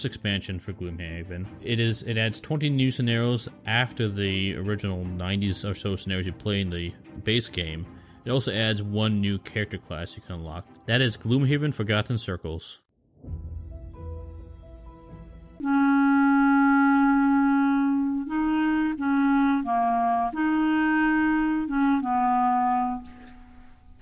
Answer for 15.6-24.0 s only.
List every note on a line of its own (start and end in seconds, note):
15.60 18.26 C#4
18.26 18.94 D#4
18.97 19.63 C#4
19.63 20.31 A#3
20.32 21.67 D#4
21.67 22.00 C#4
22.00 23.02 B3